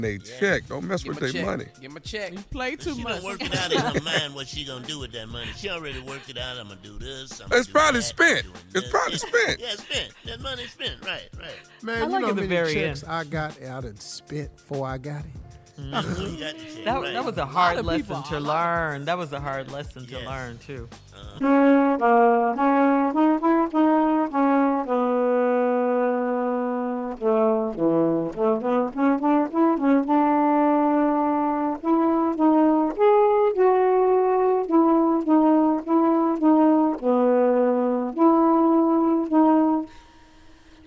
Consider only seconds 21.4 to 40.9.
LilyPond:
\new Staff \with { instrumentName = "saxophone" } { \time 4/4 \tempo 4 = 104 cis'4 ais4 cis'4 dis'8 e'8 | dis'4 cis'4 b2~ | b2 a4 e4 | a8 b8 cis'8 d'8 e'8 cis'8 d'4~ |
d'2 e'4 dis'4 | gis'4 fis'2 e'4 | dis'4 e'4 dis'4 b4~ | b4 e'2 dis'4 | }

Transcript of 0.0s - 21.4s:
they check. Don't mess Give with him their money. Give him a check. You play too She much. done worked it out in her mind what she gonna do with that money. She already worked it out. I'm gonna do this. I'm It's do probably that, spent. I'm It's probably Yeah. spent. Yeah, it's spent. That money spent. Right, right. Man, I you like know how the many very checks end. I got out and spent before I got it? You got the check, That, that was a hard of lesson people- to learn. That was a hard lesson to learn too. Uh,